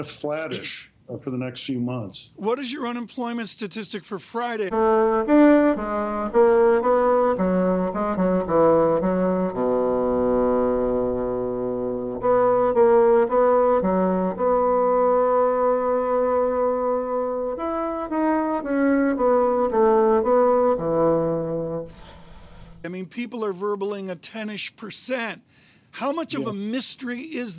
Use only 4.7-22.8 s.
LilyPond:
\new Staff \with { instrumentName = "bassoon" } { \time 4/4 \tempo 4 = 112 a4 d'4 gis4 ais4 | b4 fis4 gis8 fis8 e4 | fis4 b,2.~ | b,2 b4 ais4 |
b4 fis4 b2~ | b1 | e'4 dis'4 cis'4 b4 | a4 b4 e2 | }